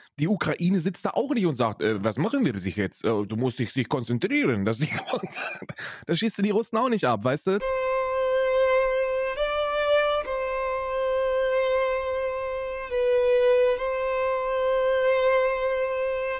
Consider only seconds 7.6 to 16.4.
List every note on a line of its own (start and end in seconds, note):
7.60 9.36 C5
9.36 10.24 D5
10.25 12.90 C5
12.90 13.77 B4
13.77 16.40 C5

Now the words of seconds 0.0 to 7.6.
die Ukraine sitzt da auch nicht und sagt, äh, was machen wir sich jetzt? Äh, du musst dich, sich konzentrieren. Das, da schießt du die Russen auch nicht ab, weißt du?